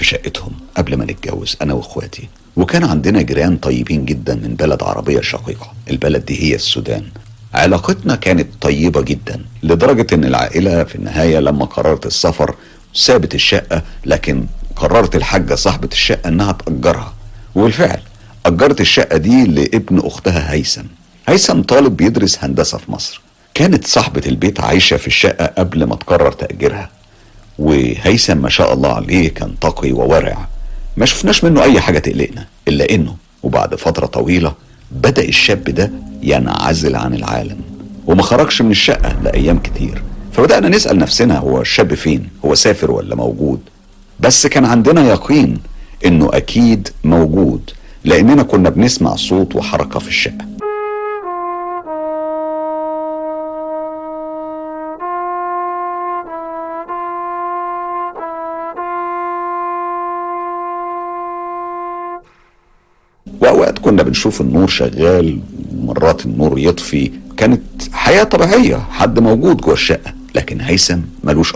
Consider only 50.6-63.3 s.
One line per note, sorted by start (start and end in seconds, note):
50.60 51.22 G#4
51.22 51.84 F4
51.84 54.99 D#4
54.99 56.25 F4
56.25 56.87 E4
56.87 58.14 F4
58.18 58.76 E4
58.76 62.23 F4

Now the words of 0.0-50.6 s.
شقتهم قبل ما نتجوز أنا وإخواتي. وكان عندنا جيران طيبين جدا من بلد عربية شقيقة. البلد دي هي السودان. علاقتنا كانت طيبة جدا لدرجة إن العائلة في النهاية لما قررت السفر سابت الشقة لكن قررت الحاجة صاحبة الشقة إنها تأجرها. وبالفعل أجرت الشقة دي لابن أختها هيثم. هيثم طالب بيدرس هندسة في مصر. كانت صاحبة البيت عايشة في الشقة قبل ما تقرر تأجيرها. وهيثم ما شاء الله عليه كان تقي وورع. ما شفناش منه أي حاجة تقلقنا إلا إنه وبعد فترة طويلة بدأ الشاب ده ينعزل عن العالم وما خرجش من الشقة لأيام كتير. فبدأنا نسأل نفسنا هو الشاب فين؟ هو سافر ولا موجود؟ بس كان عندنا يقين إنه أكيد موجود لأننا كنا بنسمع صوت وحركة في الشقة.